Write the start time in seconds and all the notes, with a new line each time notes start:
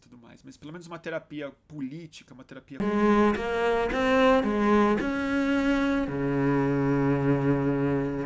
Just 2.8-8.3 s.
2.80 G#3
3.35 A#3
3.92 C4
4.43 G#3
5.00 C#4
6.07 C#3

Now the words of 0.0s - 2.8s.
tudo mais. Mas pelo menos uma terapia política, uma terapia